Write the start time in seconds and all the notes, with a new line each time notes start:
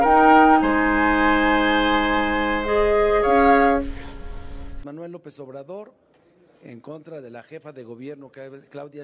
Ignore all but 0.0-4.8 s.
0.00 D#4 A#4 G5
0.60 G#3 C5 G#5
2.64 G#4 D#5
3.21 C#4 C#5 F5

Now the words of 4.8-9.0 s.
Manuel López Obrador, en contra de la jefa de gobierno, Claudia